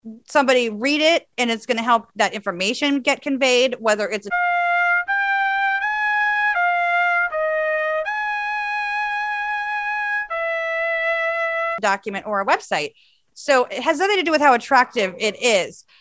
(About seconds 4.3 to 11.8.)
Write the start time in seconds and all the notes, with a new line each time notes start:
4.30 F5
5.06 G5
5.80 G#5
6.54 F5
7.30 D#5
8.04 G#5
10.29 E5